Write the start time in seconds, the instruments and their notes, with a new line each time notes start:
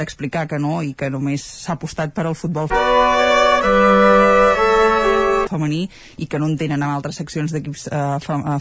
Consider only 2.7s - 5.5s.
2.70 cello B3, trombone F#4, flute B4, violin D5
3.17 flute C#5
3.61 cello G3, trombone B4, flute D5, violin E5
4.55 cello A3, trombone A4, flute C#5
5.02 trombone G4